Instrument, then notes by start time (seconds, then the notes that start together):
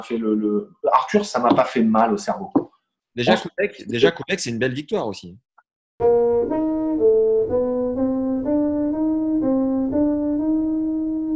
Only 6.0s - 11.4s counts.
tuba
6.00 A#3
6.50 D#4
6.98 A3
7.49 B3
7.95 C4
8.44 D4
8.92 D#4
9.41 C4
9.92 D4
10.38 D#4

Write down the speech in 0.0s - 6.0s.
fait le, le, Arthur, ça m'a pas fait mal au cerveau. Déjà, Koubek, déjà c'est une belle victoire aussi.